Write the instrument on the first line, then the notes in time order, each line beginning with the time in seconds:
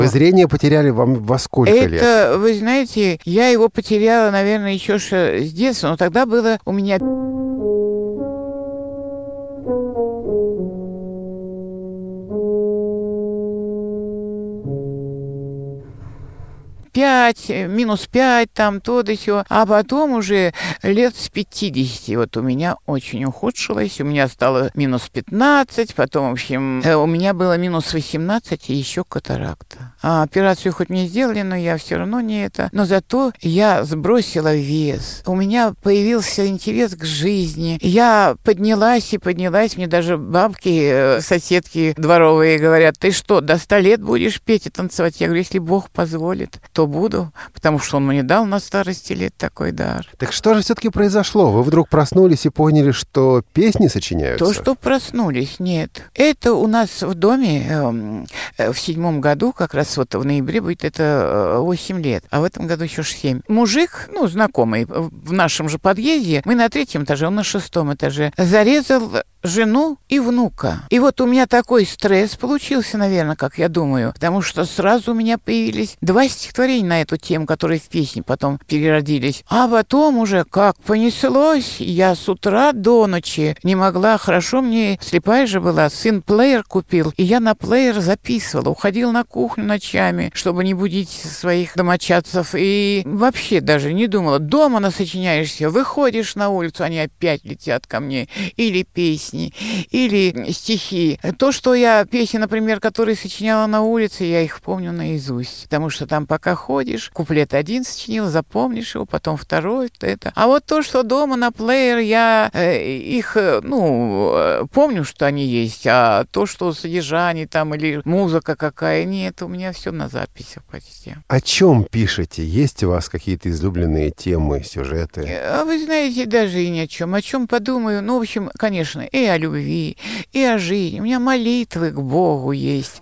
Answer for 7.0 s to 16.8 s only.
tuba
7.00 C4
7.58 G#3
8.16 C#4
9.66 B3
9.94 A#3
10.26 G#3
10.56 F#3
12.29 G#3
14.64 C#3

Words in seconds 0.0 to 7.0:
Вы зрение потеряли вам во сколько Это, лет? Это, вы знаете, я его потеряла, наверное, еще с детства, но тогда было у меня